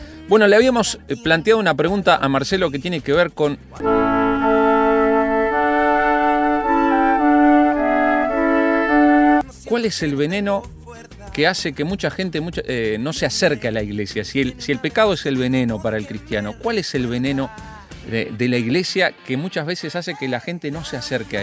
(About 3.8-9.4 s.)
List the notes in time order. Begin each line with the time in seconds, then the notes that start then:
3.80 A2 C#4 E4 A4
4.37 A3 A4 E5
5.48 D4 F#5
6.61 C#4 E4 A5
6.90 G5
7.17 D4 F#5
7.74 B3 G#4 E5
8.27 C#4 E4 A4
8.87 D4 F#5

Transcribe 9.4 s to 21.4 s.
cuál es el veneno que hace que mucha gente mucha- eh, no se acerque a la iglesia. Si el, si el pecado es el veneno para el cristiano, ¿cuál es el veneno de, de la iglesia que muchas veces hace que la gente no se acerque a